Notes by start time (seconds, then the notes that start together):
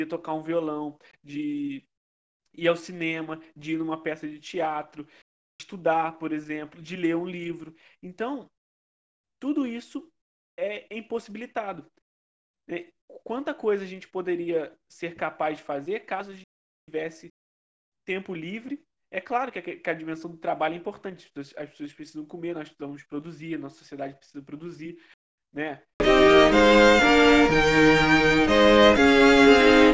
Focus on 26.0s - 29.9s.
26.00 C4 D#4 G4 D#5
26.26 A#3
26.50 G#3 C5 F5
27.00 A#3 D4 A#4
27.48 D#3 D#4 G5
28.47 G#3 C5 D#5
28.95 C#4 G#4 F5
29.45 C4
29.59 D#4